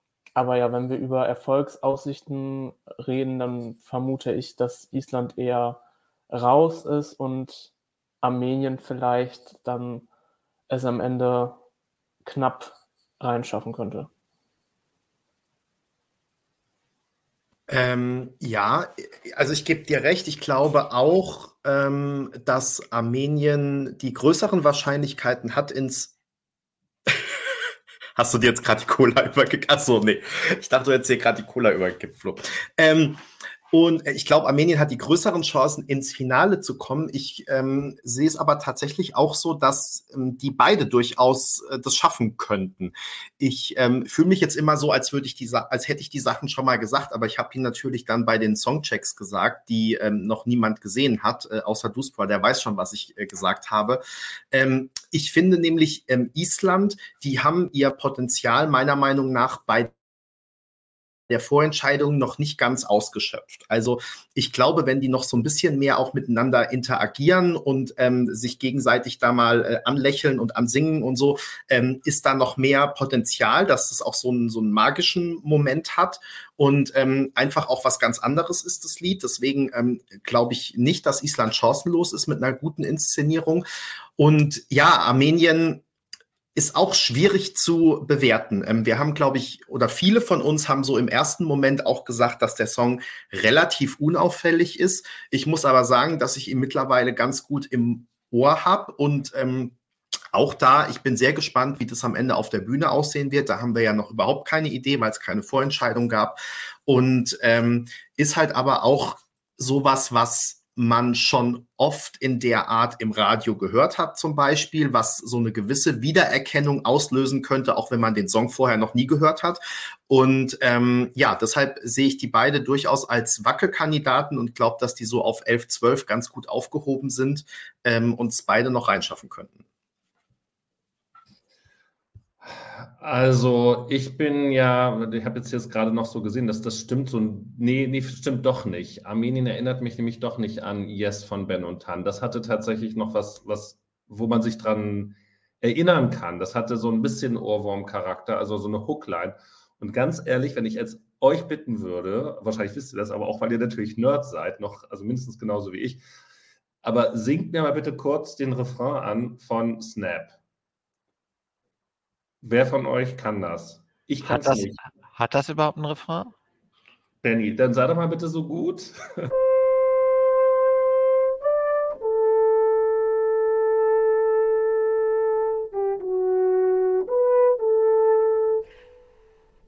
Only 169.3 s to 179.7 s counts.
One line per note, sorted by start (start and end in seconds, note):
169.30 171.41 C5
171.41 171.94 D5
172.01 175.72 A4
175.72 175.99 G4
176.00 177.07 F#4
177.08 177.58 B4
177.58 178.66 A4